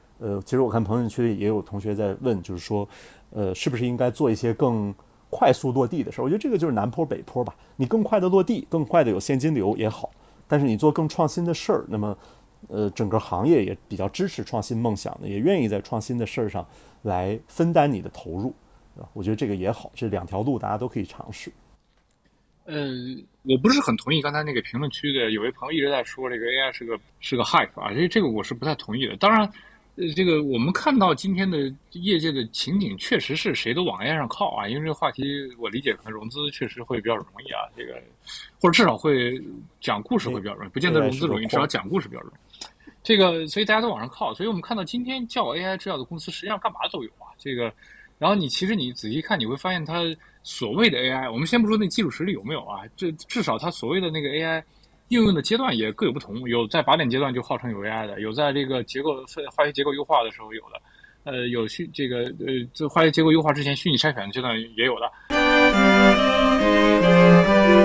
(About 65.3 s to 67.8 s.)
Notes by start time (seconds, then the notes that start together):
65.30 B3 D4 D5 G5
65.72 G3 C4 F5
65.94 B3
66.14 C4 D#5
66.59 G#3 D#4 C5
67.00 F3 G#4 D5
67.45 G3 G4 B4
67.65 F4